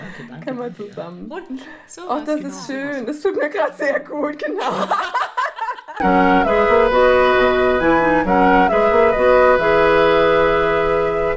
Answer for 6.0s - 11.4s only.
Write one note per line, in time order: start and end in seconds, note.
6.00 6.44 F#3
6.00 6.45 C#4
6.00 6.45 A#4
6.00 6.44 F#5
6.44 6.67 G#3
6.44 6.90 G#4
6.44 8.24 B4
6.44 6.88 E5
6.68 6.90 A#3
6.90 7.35 B3
6.90 7.79 F#4
6.90 7.80 D#5
7.36 7.80 B2
7.79 8.24 E3
7.79 8.00 E4
7.79 8.24 G#5
8.00 8.23 D#4
8.24 8.69 F#3
8.24 8.68 C#4
8.24 8.70 A#4
8.24 8.68 F#5
8.68 8.91 G#3
8.68 9.12 G#4
8.68 11.36 B4
8.68 9.11 E5
8.91 9.13 A#3
9.11 9.58 B3
9.11 9.59 F#4
9.11 9.56 D#5
9.57 11.36 E3
9.57 11.36 G#4
9.57 11.36 E5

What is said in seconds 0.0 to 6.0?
Danke, danke, Können wir zusammen. Und so Oh, das genau. ist schön. Das tut mir gerade sehr gut, genau.